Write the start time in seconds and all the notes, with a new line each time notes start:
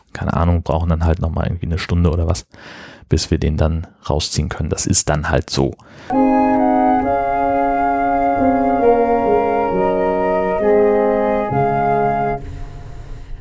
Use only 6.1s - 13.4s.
6.10 C4 D#4 G#4 G#5
6.57 F#5
7.02 C#4 F5
8.39 C4
8.79 A#3 A#4
9.24 G#3
9.71 F#3 D#5
10.58 G#3 C4 G#4
11.50 C#3 G#3 F5